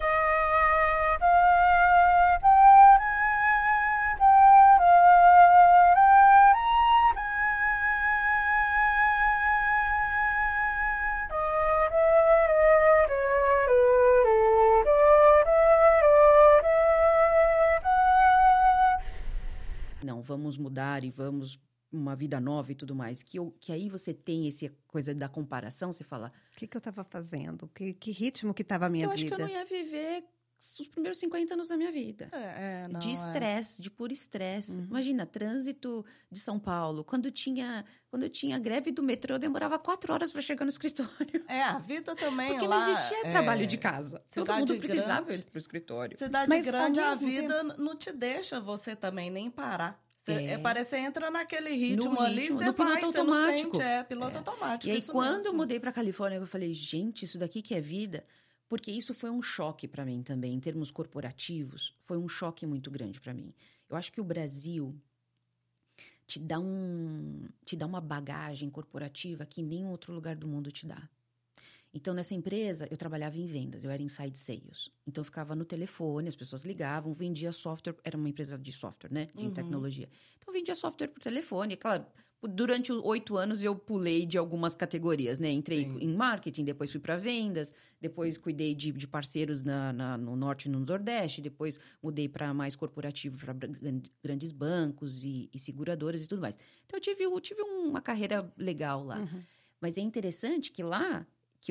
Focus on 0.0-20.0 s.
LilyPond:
\new Staff \with { instrumentName = "flute" } { \time 4/4 \tempo 4 = 101 dis''2 f''2 | g''4 gis''2 g''4 | f''2 g''4 ais''4 | gis''1~ |
gis''2. dis''4 | e''4 dis''4 cis''4 b'4 | a'4 d''4 e''4 d''4 | e''2 fis''2 | }